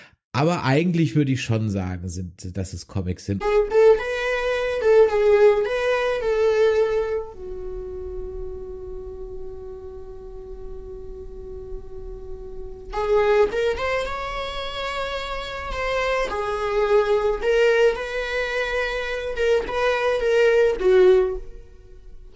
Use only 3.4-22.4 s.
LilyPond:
\new Staff \with { instrumentName = "viola" } { \time 4/4 \tempo 4 = 107 gis'8 a'8 b'4. a'8 gis'4 | b'4 a'2 fis'4~ | fis'1~ | fis'1~ |
fis'4 gis'4 ais'8 c''8 cis''4~ | cis''2 c''4 gis'4~ | gis'4 ais'4 b'2~ | b'8 ais'8 b'4 ais'4 fis'4 | }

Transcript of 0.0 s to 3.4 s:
Aber eigentlich würde ich schon sagen, sind, dass es Comics sind.